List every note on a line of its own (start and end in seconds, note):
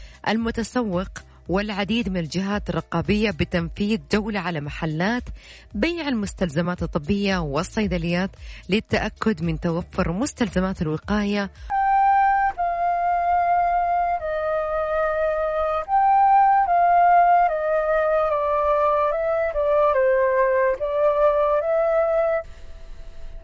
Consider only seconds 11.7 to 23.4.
11.70 12.52 G5
12.56 14.20 F5
14.20 15.84 D#5
15.86 16.66 G5
16.66 17.48 F5
17.48 18.30 D#5
18.30 19.11 D5
19.11 19.52 E5
19.53 19.93 D5
19.93 20.76 C5
20.79 21.61 D5
21.61 22.43 E5